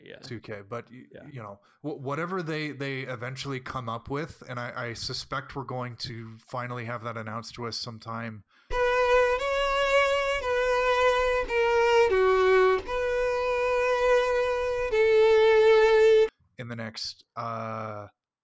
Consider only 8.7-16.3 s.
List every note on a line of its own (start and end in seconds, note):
8.71 9.38 B4
9.38 10.41 C#5
10.41 11.44 B4
11.48 12.10 A#4
12.10 12.79 F#4
12.86 14.90 B4
14.90 16.28 A4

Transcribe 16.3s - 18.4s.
in the next uh,